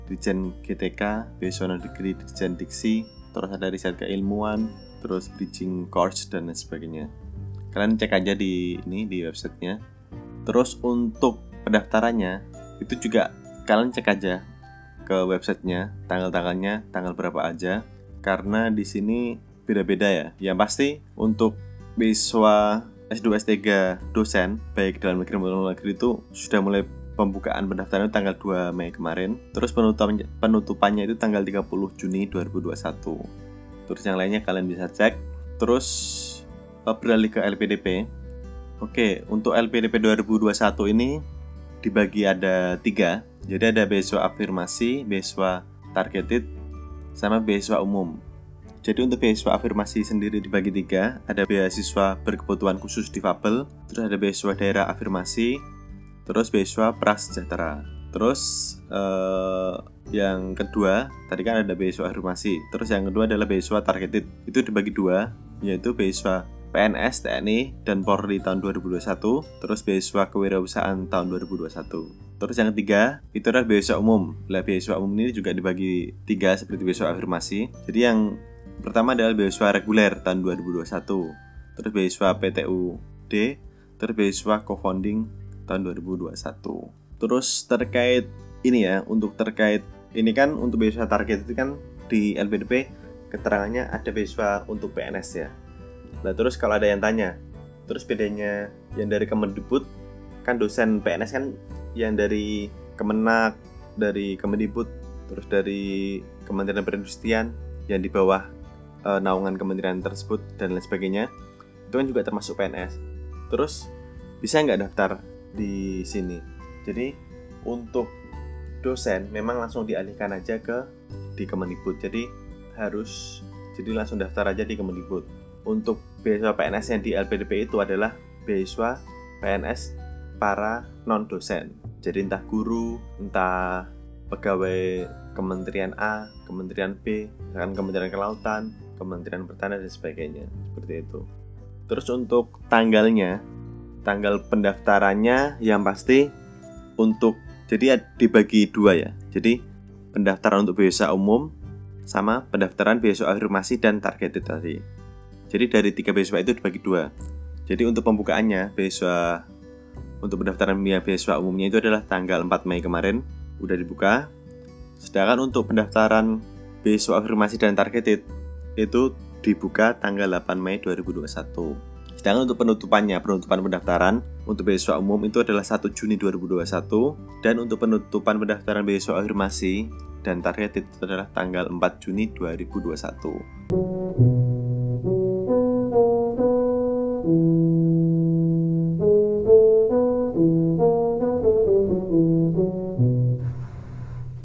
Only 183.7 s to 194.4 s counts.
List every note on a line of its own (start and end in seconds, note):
183.70 184.14 F#3
184.18 185.04 B2
185.04 185.47 F#3
185.47 185.91 B3
185.91 186.36 A#3
186.37 187.23 B3
187.23 188.99 E3
188.99 189.44 G#3
189.45 189.89 A3
189.89 190.33 B3
190.35 190.78 E3
190.78 191.20 A#3
191.20 191.42 B3
191.43 191.65 A3
191.66 191.88 G3
191.89 192.09 F#3
192.09 192.53 E3
192.55 192.97 F#3
192.97 193.41 B2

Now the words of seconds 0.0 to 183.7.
Dirjen GTK beasiswa non degree Dirjen Diksi. Terus ada riset keilmuan terus bridging course dan lain sebagainya. Kalian cek aja di ini di websitenya. Terus untuk pendaftarannya itu juga kalian cek aja ke websitenya tanggal-tanggalnya tanggal berapa aja karena di sini beda-beda ya. Yang pasti untuk beasiswa S2 S3 dosen baik dalam negeri maupun luar negeri itu sudah mulai pembukaan pendaftaran tanggal 2 Mei kemarin. Terus penutupannya, penutupannya itu tanggal 30 Juni 2021 terus yang lainnya kalian bisa cek. Terus eh, beralih ke LPDP oke untuk LPDP 2021 ini dibagi ada tiga jadi ada beasiswa afirmasi beasiswa targeted sama beasiswa umum. Jadi untuk beasiswa afirmasi sendiri dibagi tiga ada beasiswa berkebutuhan khusus difabel terus ada beasiswa daerah afirmasi terus beasiswa prasejahtera. Terus eh, yang kedua tadi kan ada beasiswa afirmasi terus yang kedua adalah beasiswa targeted. Itu dibagi dua yaitu beasiswa PNS, TNI, dan Polri tahun 2021, terus beasiswa kewirausahaan tahun 2021. Terus yang ketiga, itu adalah beasiswa umum. Lah beasiswa umum ini juga dibagi tiga seperti beasiswa afirmasi. Jadi yang pertama adalah beasiswa reguler tahun 2021, terus beasiswa PTUD, terus beasiswa co-founding tahun 2021. Terus terkait ini ya, untuk terkait ini kan untuk beasiswa target itu kan di LPDP keterangannya ada beasiswa untuk PNS ya. Nah terus kalau ada yang tanya, terus bedanya yang dari Kemendikbud kan dosen PNS kan yang dari Kemenak, dari Kemendikbud, terus dari Kementerian Perindustrian yang di bawah e, naungan kementerian tersebut dan lain sebagainya itu kan juga termasuk PNS. Terus bisa nggak daftar di sini? Jadi untuk dosen memang langsung dialihkan aja ke di Kemendikbud. Jadi harus jadi langsung daftar aja di Kemendikbud untuk beasiswa PNS yang di LPDP itu adalah beasiswa PNS para non dosen. Jadi entah guru, entah pegawai Kementerian A, Kementerian B, misalkan Kementerian Kelautan, Kementerian Pertanian dan sebagainya. Seperti itu. Terus untuk tanggalnya, tanggal pendaftarannya yang pasti untuk jadi dibagi dua ya. Jadi pendaftaran untuk beasiswa umum sama pendaftaran beasiswa afirmasi dan targeted tadi. Jadi dari tiga beasiswa itu dibagi dua. Jadi untuk pembukaannya beasiswa untuk pendaftaran beasiswa umumnya itu adalah tanggal 4 Mei kemarin udah dibuka. Sedangkan untuk pendaftaran beasiswa afirmasi dan targeted itu dibuka tanggal 8 Mei 2021. Sedangkan untuk penutupannya, penutupan pendaftaran untuk beasiswa umum itu adalah 1 Juni 2021 dan untuk penutupan pendaftaran beasiswa afirmasi dan target itu adalah tanggal 4 Juni 2021.